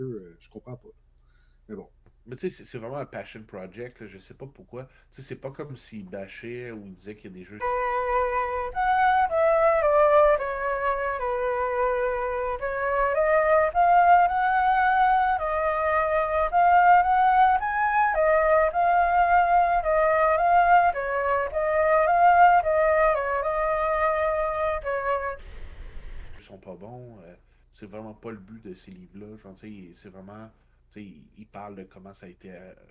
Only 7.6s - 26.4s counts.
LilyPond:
\new Staff \with { instrumentName = "flute" } { \time 4/4 \tempo 4 = 108 b'2 fis''4 e''4 | d''4 cis''4. b'4.~ | b'4 cis''4 dis''4 f''4 | fis''2 dis''2 |
f''4 fis''4 gis''4 dis''4 | f''2 dis''4 f''4 | cis''4 dis''4 f''4 dis''4 | cis''8 dis''2~ dis''8 cis''4 | }